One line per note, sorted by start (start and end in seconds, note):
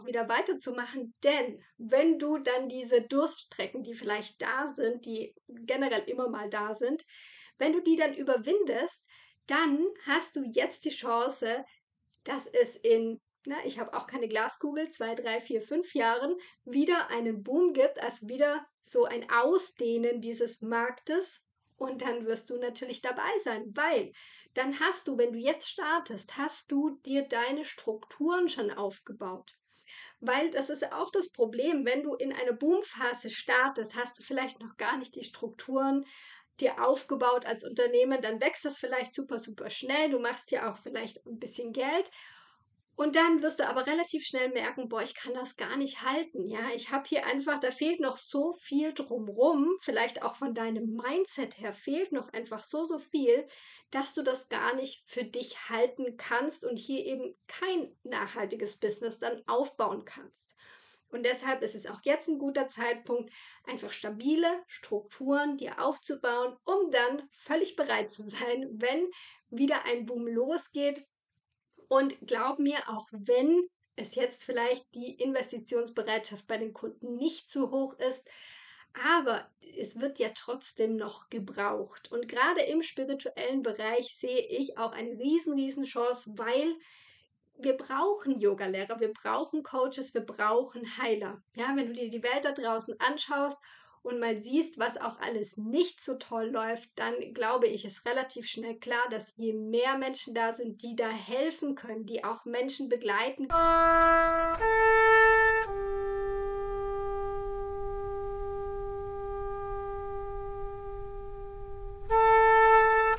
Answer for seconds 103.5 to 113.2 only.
103.50 104.57 E4
104.60 105.66 A4
105.66 112.09 G4
112.09 113.16 A4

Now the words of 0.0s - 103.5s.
wieder weiterzumachen. Denn wenn du dann diese Durststrecken, die vielleicht da sind, die generell immer mal da sind, wenn du die dann überwindest, dann hast du jetzt die Chance, dass es in na, ich habe auch keine Glaskugel, zwei, drei, vier, fünf Jahren wieder einen Boom gibt, also wieder so ein Ausdehnen dieses Marktes. Und dann wirst du natürlich dabei sein, weil dann hast du, wenn du jetzt startest, hast du dir deine Strukturen schon aufgebaut. Weil das ist auch das Problem, wenn du in eine Boomphase startest, hast du vielleicht noch gar nicht die Strukturen dir aufgebaut als Unternehmen, dann wächst das vielleicht super, super schnell. Du machst dir auch vielleicht ein bisschen Geld und dann wirst du aber relativ schnell merken, boah, ich kann das gar nicht halten. Ja, ich habe hier einfach, da fehlt noch so viel drumrum. Vielleicht auch von deinem Mindset her fehlt noch einfach so, so viel, dass du das gar nicht für dich halten kannst und hier eben kein nachhaltiges Business dann aufbauen kannst. Und deshalb ist es auch jetzt ein guter Zeitpunkt, einfach stabile Strukturen dir aufzubauen, um dann völlig bereit zu sein, wenn wieder ein Boom losgeht, und glaub mir, auch wenn es jetzt vielleicht die Investitionsbereitschaft bei den Kunden nicht zu hoch ist, aber es wird ja trotzdem noch gebraucht. Und gerade im spirituellen Bereich sehe ich auch eine riesen, riesen Chance, weil wir brauchen Yogalehrer, wir brauchen Coaches, wir brauchen Heiler. Ja, wenn du dir die Welt da draußen anschaust und mal siehst, was auch alles nicht so toll läuft, dann glaube ich, ist relativ schnell klar, dass je mehr Menschen da sind, die da helfen können, die auch Menschen begleiten